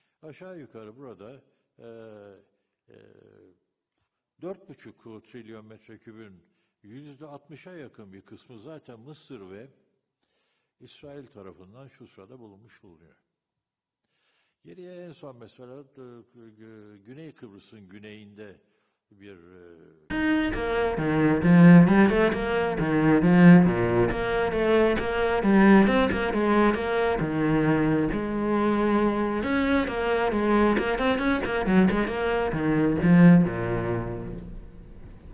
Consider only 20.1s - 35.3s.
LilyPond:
\new Staff \with { instrumentName = "cello" } { \time 4/4 \tempo 4 = 135 dis'4 ais4 dis4 f4 | g8 a8 ais4 dis4 f4 | ais,4 ais4 a4 ais4 | g4 c'8 ais8 gis4 ais4 |
dis2 gis2~ | gis4 cis'4 ais4 gis4 | ais8 c'8 cis'8 ais8 fis8 gis8 ais4 | dis4 f4 ais,2 | }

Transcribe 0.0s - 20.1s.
Aşağı yukarı burada e, e, 4,5 trilyon metrekübün yüzde 60'a yakın bir kısmı zaten Mısır ve İsrail tarafından şu sırada bulunmuş bulunuyor. Geriye en son mesela e, Güney Kıbrıs'ın güneyinde bir